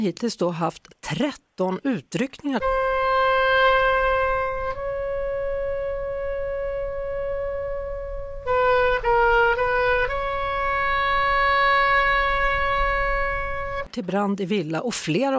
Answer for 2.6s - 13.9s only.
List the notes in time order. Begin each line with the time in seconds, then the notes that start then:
2.60 C5
4.74 C#5
8.46 B4
9.03 A#4
9.56 B4
10.08 C#5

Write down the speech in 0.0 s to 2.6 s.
hittills då haft 13 utryckningar